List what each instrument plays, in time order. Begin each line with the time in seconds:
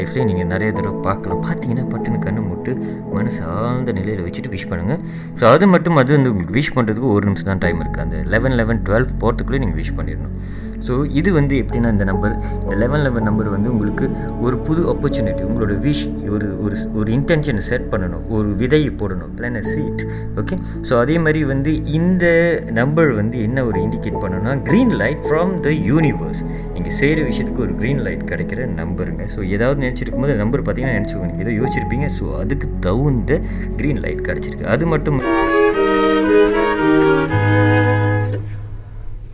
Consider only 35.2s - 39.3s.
35.20 tuba E4, cello G4, violin A#4, oboe C#5
35.47 cello G#4, violin G#4
35.72 tuba G3, cello D#4, violin A#4, oboe D#5
36.22 tuba G#3, violin G#4, oboe B4
36.50 cello E4, violin A#4, oboe C#5
36.63 cello D#4
36.76 tuba D#3, violin G4, oboe A#4
37.04 cello C#4
37.28 tuba G#2, cello B3, violin D#4, oboe G#4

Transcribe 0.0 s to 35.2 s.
லைஃப்லேயே நீங்கள் நிறைய தடவை பார்க்கலாம். பார்த்தீங்கன்னா பட்டுன்னு கண்ணு முட்டு மனசு ஆழ்ந்த நிலையில் வச்சுட்டு விஷ் பண்ணுங்கள் ஸோ அது மட்டும் அது வந்து உங்களுக்கு விஷ் பண்ணுறதுக்கு ஒரு நிமிஷம் தான் டைம் இருக்குது அந்த லெவன் லெவன் டுவெல் போகிறதுக்குள்ளே நீங்கள் விஷ் பண்ணிடணும். ஸோ இது வந்து எப்படின்னா இந்த நம்பர் இந்த லெவன் லெவன் நம்பர் வந்து உங்களுக்கு ஒரு புது ஆப்பர்ச்சுனிட்டி உங்களோட விஷ் ஒரு ஒரு ஒரு இன்டென்ஷனை செட் பண்ணணும் ஒரு விதையை போடணும் plan a seed okay so அதே மாதிரி வந்து இந்த நம்பர் வந்து என்ன ஒரு இண்டிகேட் பண்ணணும்னா green light from the universe நீங்கள் செய்கிற விஷயத்துக்கு ஒரு க்ரீன் லைட் கிடைக்கிற நம்பருங்க. ஸோ ஏதாவது நினச்சிருக்கும் போது நம்பர் பார்த்தீங்கன்னா நினச்சிக்கோங்க. நீங்கள் ஏதோ யோசிச்சிருப்பீங்க. ஸோ அதுக்கு தகுந்த க்ரீன் லைட் கிடச்சிருக்கு. அது மட்டும்